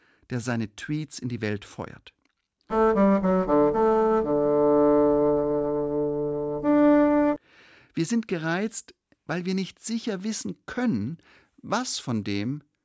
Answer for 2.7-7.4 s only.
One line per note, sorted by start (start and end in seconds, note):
2.70 2.94 A3
2.94 3.19 G3
3.22 3.46 F#3
3.46 3.71 D3
3.72 4.23 A3
4.23 6.61 D3
6.61 7.36 D4